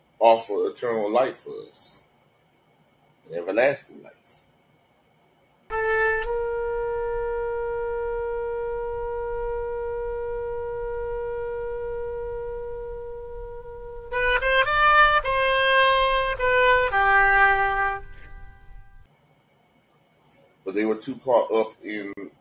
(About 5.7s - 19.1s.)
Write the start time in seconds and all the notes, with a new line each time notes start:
5.70 A4
6.26 A#4
14.11 B4
14.41 C5
14.65 D5
15.24 C5
16.38 B4
16.91 G4